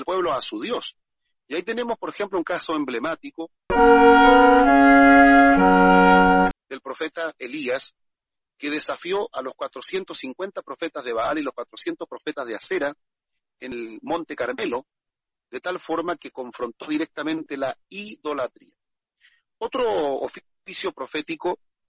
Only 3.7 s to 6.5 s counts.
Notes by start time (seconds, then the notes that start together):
3.70 A#3 C#4 A#4 F#5
4.22 B3
4.65 C#4 G#4 F5
5.56 F#3 A#4 F#5